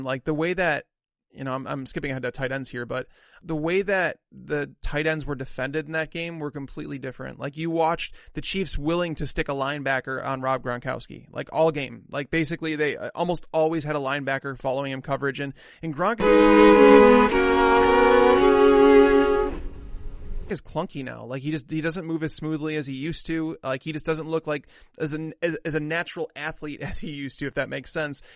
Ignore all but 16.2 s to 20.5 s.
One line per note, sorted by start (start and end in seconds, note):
16.20 17.29 G#3
16.20 16.76 D#4
16.20 17.30 G#4
16.20 17.29 B4
16.76 17.00 C#4
17.00 17.27 B3
17.29 17.83 A#3
17.29 19.49 C#4
17.29 19.50 F#4
17.29 18.39 A#4
17.84 18.38 B3
18.39 19.48 C#4
18.39 19.49 G#4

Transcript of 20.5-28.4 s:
is clunky now. Like he just, he doesn't move as smoothly as he used to. Like he just doesn't look like as an, as, as a natural athlete as he used to, if that makes sense.